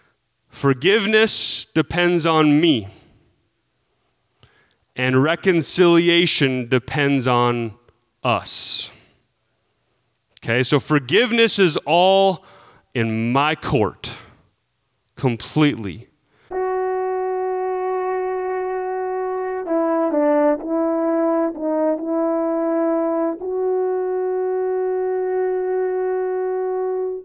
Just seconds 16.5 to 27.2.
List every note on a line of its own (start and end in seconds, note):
16.51 19.66 F#4
19.66 20.11 E4
20.11 20.58 D4
20.60 21.53 E4
21.54 21.97 D#4
21.97 23.38 E4
23.40 27.25 F#4